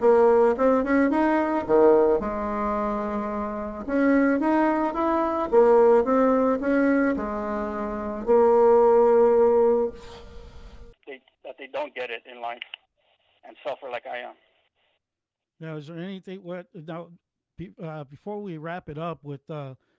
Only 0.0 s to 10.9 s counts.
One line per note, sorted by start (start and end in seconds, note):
0.00 0.55 A#3
0.57 0.84 C4
0.84 1.10 C#4
1.10 1.65 D#4
1.66 2.19 D#3
2.19 3.85 G#3
3.86 4.39 C#4
4.39 4.94 D#4
4.94 5.49 E4
5.50 6.04 A#3
6.04 6.59 C4
6.60 7.15 C#4
7.16 8.25 G#3
8.25 9.91 A#3